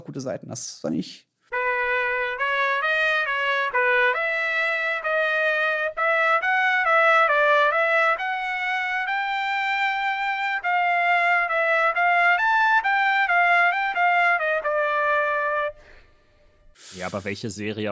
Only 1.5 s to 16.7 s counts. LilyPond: \new Staff \with { instrumentName = "trumpet" } { \time 4/4 \tempo 4 = 135 b'2 cis''4 dis''4 | cis''4 b'4 e''2 | dis''2 e''4 fis''4 | e''4 d''4 e''4 fis''4~ |
fis''4 g''2.~ | g''8 f''2 e''4 f''8~ | f''8 a''4 g''4 f''4 g''8 | f''4 dis''8 d''2~ d''8 | }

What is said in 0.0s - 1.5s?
gute Seiten. Das fand ich.